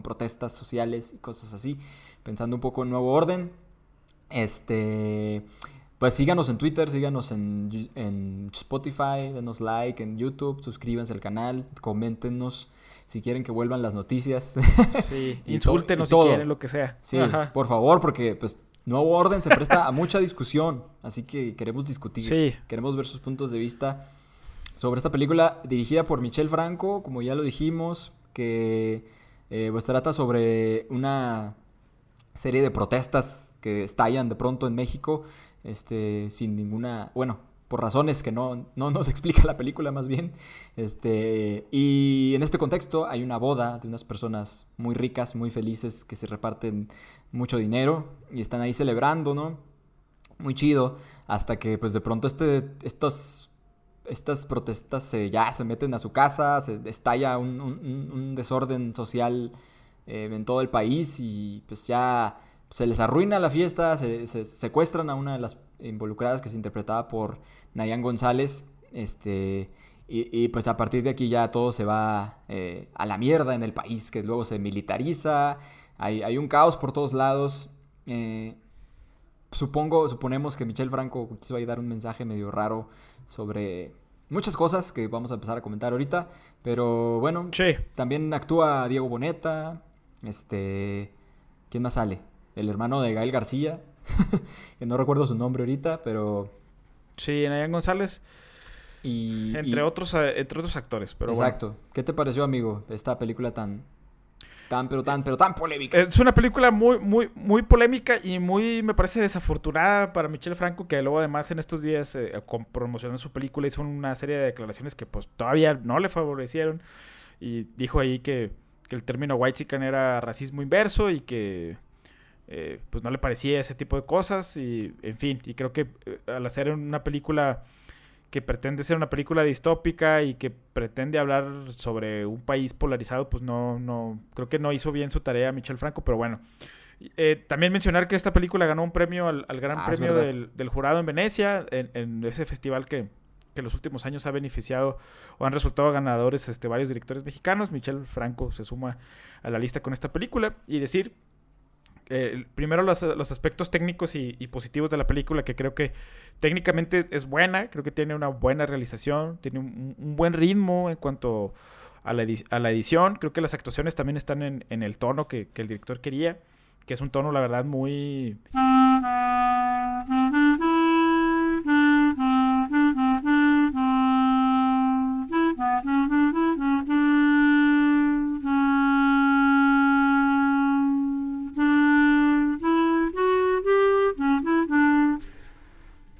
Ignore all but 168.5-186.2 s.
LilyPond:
\new Staff \with { instrumentName = "clarinet" } { \time 4/4 \tempo 4 = 115 c'4 b2 c'8 d'8 | e'2 d'4 c'4 | d'8 c'8 d'4 c'2~ | c'4 e'8 b8 cis'8 d'8 e'8 cis'8 |
d'2. cis'4~ | cis'1~ | cis'4 d'2 e'4 | fis'4 g'4 cis'8 e'8 d'4 | }